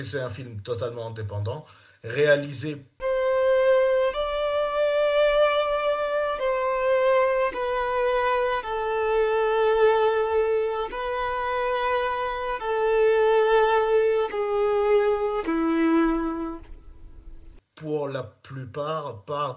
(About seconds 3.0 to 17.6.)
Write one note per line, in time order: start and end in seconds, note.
3.00 4.13 C5
4.13 6.39 D5
6.39 7.52 C5
7.53 8.62 B4
8.62 10.89 A4
10.91 12.59 B4
12.59 14.29 A4
14.31 15.44 G#4
15.45 16.58 E4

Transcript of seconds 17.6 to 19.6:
pour la plupart par